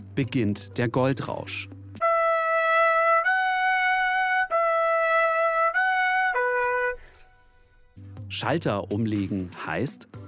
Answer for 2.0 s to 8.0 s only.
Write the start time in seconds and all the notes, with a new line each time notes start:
2.00 E5
3.24 F#5
4.50 E5
5.73 F#5
6.34 B4